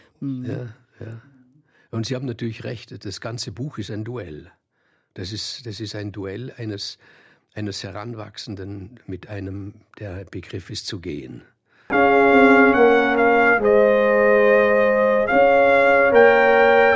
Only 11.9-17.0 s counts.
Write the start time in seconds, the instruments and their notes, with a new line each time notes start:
11.90 tuba C#4, trombone C#4, horn G#4, trumpet F5
12.31 tuba C4
12.73 tuba A#3, horn A#4, trumpet F#5
13.17 trumpet F5
13.58 tuba G#3, trombone G#4, horn C5, trumpet D#5
15.27 tuba C#4, horn C#5, trumpet F5
16.11 tuba A#3, trombone A#4, trumpet G5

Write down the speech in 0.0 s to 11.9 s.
Hm. Ja, ja. Und Sie haben natürlich recht, das ganze Buch ist ein Duell. Das ist, das ist ein Duell eines eines Heranwachsenden mit einem, der Begriff ist, zu gehen.